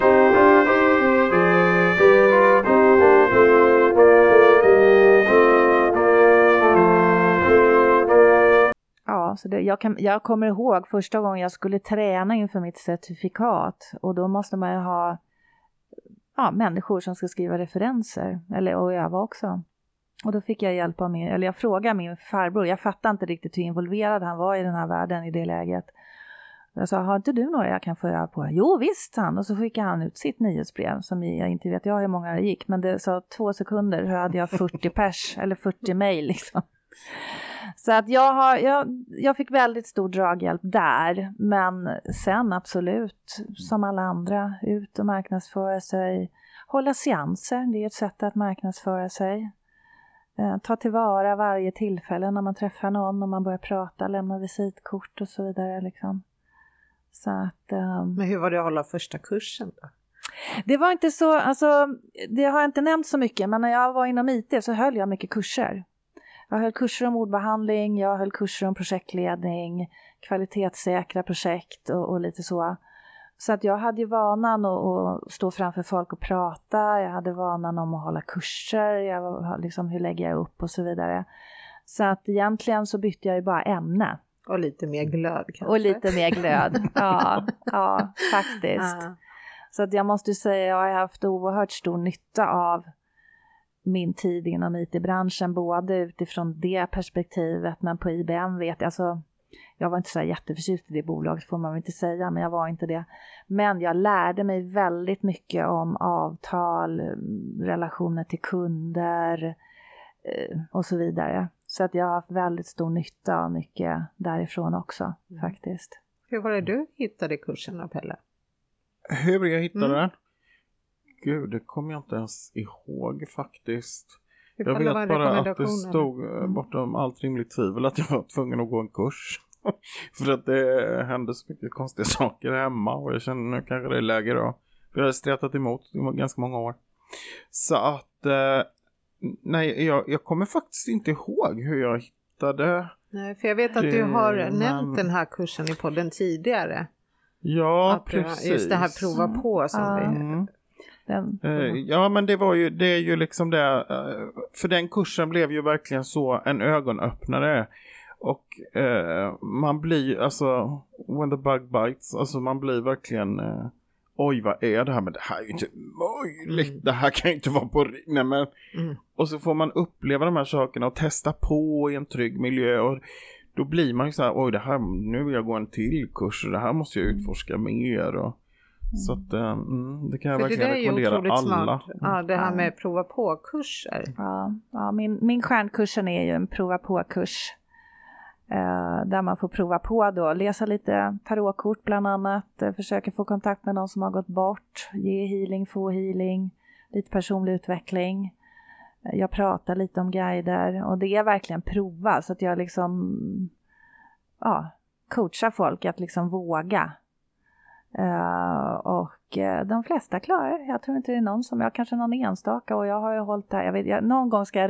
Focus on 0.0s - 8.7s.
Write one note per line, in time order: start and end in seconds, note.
0.00 0.34 C4
0.00 0.33 D#4
0.00 0.65 G4
0.00 1.31 C5
0.33 0.66 D4
0.33 0.66 F4
0.65 0.98 D#4
0.65 1.30 G4
0.65 1.97 C5
0.98 1.30 C4
1.30 1.96 F3
1.30 1.96 G#4
1.30 2.63 D5
1.97 2.64 G3
1.97 2.30 G4
1.97 2.64 B4
2.30 2.63 F4
2.63 2.99 C4
2.63 2.98 D#4
2.63 3.28 G4
2.63 3.95 C5
2.99 3.32 A#3
2.99 3.30 D4
3.28 3.95 A3
3.28 3.93 C4
3.28 4.60 F4
3.93 5.25 A#3
3.93 4.27 A#3
3.93 4.61 D5
4.29 4.62 A3
4.61 5.28 G3
4.61 5.27 G4
4.61 5.93 D#5
5.26 5.92 A3
5.26 5.92 C4
5.26 8.72 F4
5.92 6.73 A#3
5.92 6.59 A#3
5.92 6.75 D5
6.59 7.41 A3
6.73 7.39 F3
6.73 8.07 C5
7.42 8.11 A3
7.42 8.06 C4
8.06 8.72 A#3
8.06 8.72 D5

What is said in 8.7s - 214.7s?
ja, så det, jag, kan, jag kommer ihåg första gången jag skulle träna inför mitt certifikat och då måste man ju ha ja, människor som ska skriva referenser, eller och öva också. Och då fick jag hjälp av min, eller jag frågade min farbror, jag fattade inte riktigt hur involverad han var i den här världen i det läget. Jag sa, har inte du några jag kan få öva på? Jo visst, han. Och så skickade han ut sitt nyhetsbrev som jag inte vet jag hur många det gick, men det sa två sekunder så hade jag 40 pers, eller 40 mejl liksom. Så att jag, har, jag, jag fick väldigt stor draghjälp där, men sen absolut, som alla andra, ut och marknadsföra sig. Hålla seanser, det är ett sätt att marknadsföra sig. Eh, ta tillvara varje tillfälle när man träffar någon, när man börjar prata, lämna visitkort och så vidare. Liksom. Så att, um... Men hur var det att hålla första kursen då? Det var inte så, alltså det har jag inte nämnt så mycket, men när jag var inom IT så höll jag mycket kurser. Jag höll kurser om ordbehandling, jag höll kurser om projektledning, kvalitetssäkra projekt och, och lite så. Så att jag hade ju vanan att, att, stå framför folk och prata, jag hade vanan om att hålla kurser, jag, liksom, hur lägger jag upp och så vidare. Så att egentligen så bytte jag ju bara ämne. Och lite mer glöd kanske? Och lite mer glöd, ja, ja faktiskt. Ja. Så att jag måste säga, jag har haft oerhört stor nytta av min tid inom IT-branschen, både utifrån det perspektivet, men på IBM vet jag, alltså jag var inte så jätteförtjust i det bolaget får man väl inte säga, men jag var inte det. Men jag lärde mig väldigt mycket om avtal, relationer till kunder eh, och så vidare. Så att jag har haft väldigt stor nytta av mycket därifrån också mm. faktiskt. Hur var det du hittade kursen Pelle? Hur jag hittade mm. den? Gud, det kommer jag inte ens ihåg faktiskt. Jag vet bara att det stod eh, mm. bortom allt rimligt tvivel att jag var tvungen att gå en kurs. För att det hände så mycket konstiga saker hemma och jag känner nu kanske det är läge då. För jag har stretat emot i ganska många år. Så att, eh, nej, jag, jag kommer faktiskt inte ihåg hur jag hittade. Nej, för jag vet att det, du har men... nämnt den här kursen i podden tidigare. Ja, att, precis. Just det här prova på som mm. vi den. Uh, ja, men det var ju, det är ju liksom det, uh, för den kursen blev ju verkligen så en ögonöppnare. Och uh, man blir, alltså, when the bug bites, alltså man blir verkligen, oj vad är det här, men det här är ju inte möjligt, mm. det här kan ju inte vara på nej, men mm. Och så får man uppleva de här sakerna och testa på i en trygg miljö. Och då blir man ju så här, oj det här, nu vill jag gå en till kurs, det här måste jag utforska mer. Och, så att, eh, mm, det kan jag För verkligen rekommendera alla. Smart. Ja, det här med prova på-kurser. Ja, ja min, min stjärnkursen är ju en prova på-kurs. Eh, där man får prova på då, läsa lite tarotkort bland annat, eh, försöka få kontakt med någon som har gått bort, ge healing, få healing, lite personlig utveckling. Eh, jag pratar lite om guider och det är verkligen prova så att jag liksom ja, coachar folk att liksom våga Uh, och uh, de flesta klarar Jag tror inte det är någon som, jag kanske någon enstaka och jag har ju hållit där, jag vet, jag, någon gång ska jag